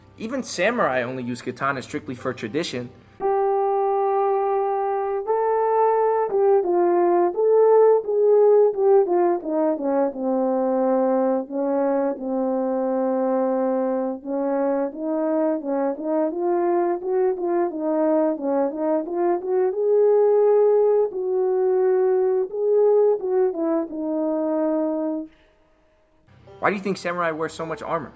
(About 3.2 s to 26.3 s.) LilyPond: \new Staff \with { instrumentName = "horn" } { \time 4/4 \tempo 4 = 87 g'2. a'4~ | a'8 g'8 f'4 a'4 gis'4 | g'8 f'8 dis'8 cis'8 c'2 | cis'4 c'2. |
cis'4 dis'4 cis'8 dis'8 f'4 | fis'8 f'8 dis'4 cis'8 dis'8 f'8 fis'8 | gis'2 fis'2 | gis'4 fis'8 e'8 dis'2 | }